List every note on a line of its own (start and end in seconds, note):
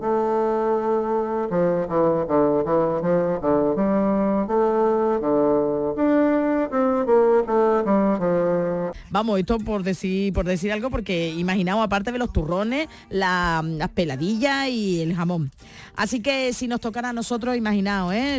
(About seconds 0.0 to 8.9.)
0.00 1.48 A3
1.50 1.87 F3
1.88 2.25 E3
2.27 2.64 D3
2.65 3.01 E3
3.01 3.38 F3
3.41 3.75 D3
3.75 4.47 G3
4.47 5.20 A3
5.20 5.94 D3
5.95 6.69 D4
6.70 7.05 C4
7.05 7.42 A#3
7.46 7.84 A3
7.84 8.19 G3
8.19 8.93 F3